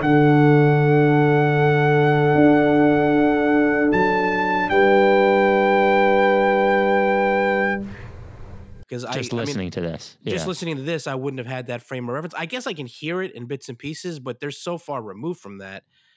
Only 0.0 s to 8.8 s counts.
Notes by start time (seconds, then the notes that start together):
0.00 D3 D4 A4 F#5
2.34 D4
3.91 F#3 A5
4.69 G3 B4 G5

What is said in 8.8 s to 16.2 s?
Because I, Just I mean, listening to this. just listening to this, I wouldn't have had that frame of reference. I guess I can hear it in bits and pieces, but they're so far removed from that